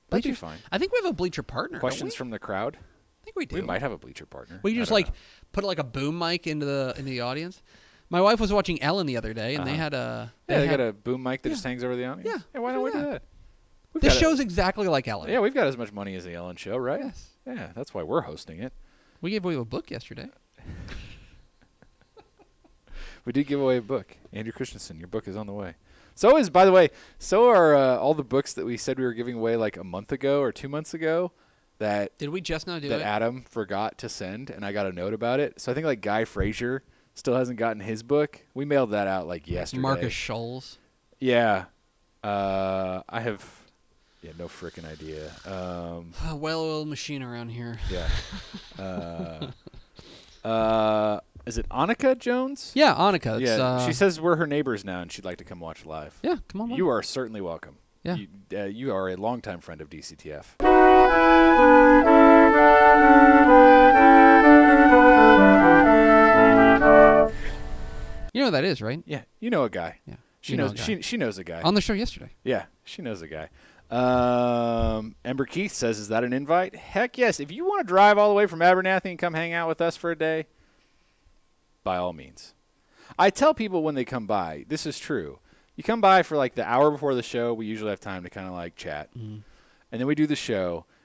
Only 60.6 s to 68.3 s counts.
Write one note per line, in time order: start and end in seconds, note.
60.60 61.08 D#4
60.60 61.09 F#4
60.60 62.04 B4
60.60 61.07 F#5
61.07 61.55 E4
61.07 61.57 E4
61.07 62.01 G#5
61.55 62.02 B3
61.55 62.03 D4
62.01 62.50 C#4
62.01 62.51 E4
62.01 63.47 A4
62.01 62.49 E5
62.51 62.98 D4
62.51 63.94 D4
62.51 63.48 F#5
63.00 63.44 C#4
63.44 63.92 B3
63.44 63.93 B4
63.44 64.42 G5
63.92 64.39 C#4
63.92 64.45 E4
63.92 64.88 A4
64.41 64.65 D4
64.41 66.33 D4
64.41 65.37 F#5
64.66 64.88 C#4
64.88 65.12 B3
64.88 65.58 B4
65.15 65.35 A3
65.35 65.59 G3
65.35 65.62 E5
65.58 65.83 E3
65.58 65.81 G4
65.58 65.74 F#5
65.74 65.83 G5
65.83 66.31 A3
65.83 66.56 A4
65.83 66.79 E5
66.31 66.79 A2
66.31 66.80 C#4
66.56 66.79 G4
66.79 67.26 D3
66.79 67.29 A3
66.79 67.27 F#4
66.79 67.27 D5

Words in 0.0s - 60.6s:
That'd be fine. I think we have a bleacher partner. don't Questions we? from the crowd. I think we do. We might have a bleacher partner. We just like know. put like a boom mic into the into the audience. My wife was watching Ellen the other day, and they Uh-huh. had a Yeah, they had- got a boom mic that Yeah. just hangs over the audience. Yeah, Yeah, why don't we do that. We've This got a- show's exactly like Ellen. Yeah, we've got as much money as the Ellen Show, right? Yes. Yeah, that's why we're hosting it. we gave away a book yesterday. We did give away a book. Andrew Christensen, your book is on the way. So is, by the way, so are uh, all the books that we said we were giving away like a month ago or two months ago that Did we just now do that it? Adam forgot to send, and I got a note about it. So I think like Guy Frazier still hasn't gotten his book. We mailed that out like yesterday. Marcus Scholes. Yeah. Uh, I have, yeah, no freaking idea. Um, A well-oiled machine around here. yeah. uh, uh, is it Annika Jones? Yeah, Annika. Yeah, uh, she says we're her neighbors now, and she'd like to come watch live. Yeah, come on. You are certainly welcome. Yeah. You, uh, you are a longtime friend of DCTF.